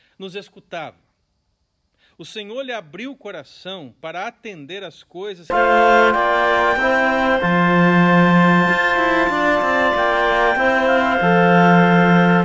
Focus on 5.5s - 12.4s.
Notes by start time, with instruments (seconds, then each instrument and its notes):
5.50 cello A3, trombone F4, clarinet C5 F5
6.12 cello A#3, clarinet D5 G5
6.76 cello C4, trombone E4, clarinet C5
7.41 cello F3, trombone F4, clarinet A5
8.68 cello F4
8.96 cello E4
9.29 cello D4, clarinet D5
9.61 cello C4
9.94 cello A#3, clarinet G5
10.55 cello C4, trombone E4, clarinet C5
10.86 clarinet F5
11.21 cello F3, trombone A4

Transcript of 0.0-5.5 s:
nos escutava o Senhor lhe abriu o coração para atender às coisas